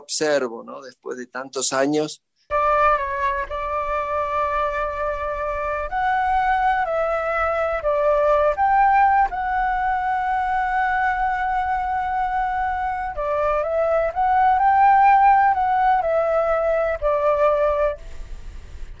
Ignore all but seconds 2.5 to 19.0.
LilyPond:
\new Staff \with { instrumentName = "flute" } { \time 4/4 \tempo 4 = 124 d''4 cis''4 d''2~ | d''2. fis''4~ | fis''4 e''2 d''4~ | d''8 g''4. fis''2~ |
fis''1~ | fis''2 d''4 e''4 | fis''4 g''2 fis''4 | e''2 d''2 | }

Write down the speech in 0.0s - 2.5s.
observo, ¿no? después de tantos años,